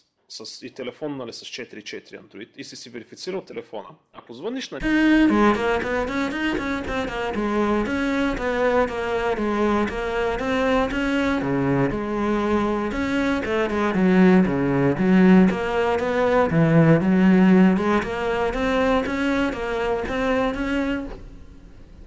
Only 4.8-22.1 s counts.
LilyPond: \new Staff \with { instrumentName = "cello" } { \time 4/4 \tempo 4 = 118 dis'4 gis8 ais8 b8 cis'8 dis'8 cis'8 | c'8 ais8 gis4 cis'4 b4 | ais4 gis4 ais4 c'4 | cis'4 cis4 gis2 |
cis'4 a8 gis8 fis4 cis4 | fis4 ais4 b4 e4 | fis4. gis8 ais4 c'4 | cis'4 ais4 c'4 cis'4 | }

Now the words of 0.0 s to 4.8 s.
с, и телефон нали, с 4.4 Android и си си верифицирал телефона, ако звъниш на